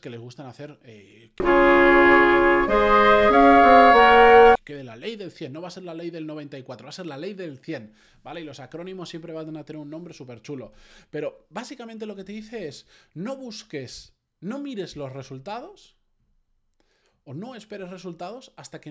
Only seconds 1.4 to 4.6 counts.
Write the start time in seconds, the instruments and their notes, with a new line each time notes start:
1.40 bassoon C#3, clarinet F4, oboe G#4, flute C#5
2.67 bassoon G#3, clarinet G#4, oboe C5, flute D#5
3.29 bassoon C#4, oboe C#5, flute F5
3.63 bassoon C4
3.92 bassoon A#3, clarinet A#4, flute F#5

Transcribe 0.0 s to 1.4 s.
que les gustan hacer eh,